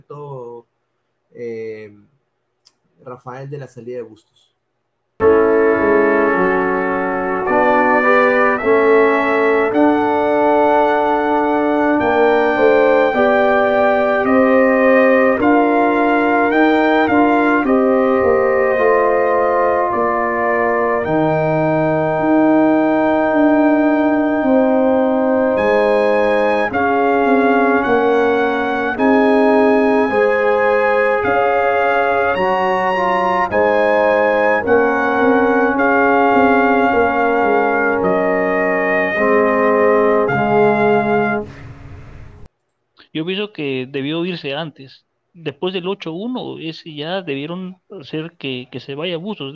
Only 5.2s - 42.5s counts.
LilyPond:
<<
  \new Staff \with { instrumentName = "trumpet" } { \time 4/4 \tempo 4 = 53 a'2 d''4 e''4 | fis''2 g''2 | dis''4 f''4 g''8 f''8 dis''4~ | dis''4 d''4 g''2~ |
g''2 gis''4 f''4 | fis''4 gis''2 f''4 | ais''4 gis''4 fis''4 f''4~ | f''4 dis''2 f''4 | }
  \new Staff \with { instrumentName = "horn" } { \time 4/4 e'4 fis'4. b'8 a'4~ | a'2 ais'8 c''8 d''4 | c''4 ais'2 c''4~ | c''4 ais'2.~ |
ais'4 c''2 gis'4 | ais'4 gis'4 c''4 cis''4~ | cis''4 c''4 ais'4 gis'4 | ais'2 gis'2 | }
  \new Staff \with { instrumentName = "trombone" } { \time 4/4 cis'2 d'8 g'8 cis'4 | d'2. g'4~ | g'4 f'4 dis'8 f'8 g'4 | f'2 dis'2~ |
dis'2. cis'4~ | cis'4 dis'4 gis'2 | fis'8 f'8 dis'4 cis'2~ | cis'2 c'4 gis4 | }
  \new Staff \with { instrumentName = "tuba" } { \time 4/4 a8 gis8 fis4 b4 a4 | d'2 ais8 a8 b4 | c'4 d'4 dis'8 d'8 c'8 ais8 | a4 ais4 dis4 dis'4 |
d'4 c'4 gis4 cis'8 c'8 | ais4 c'4 gis4 cis'4 | fis4 gis4 ais8 c'8 cis'8 c'8 | ais8 gis8 fis4 gis4 cis4 | }
>>